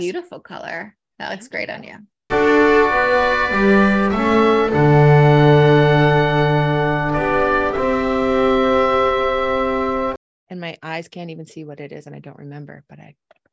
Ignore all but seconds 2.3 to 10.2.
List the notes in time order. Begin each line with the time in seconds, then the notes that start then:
2.30 D4 F#4 A4 D5
2.90 B3 B4
3.51 G3 G4
4.09 A3 C#4 A4 E5
4.71 D3 D4 F#5
7.13 B3 G4 D5
7.72 C4 E5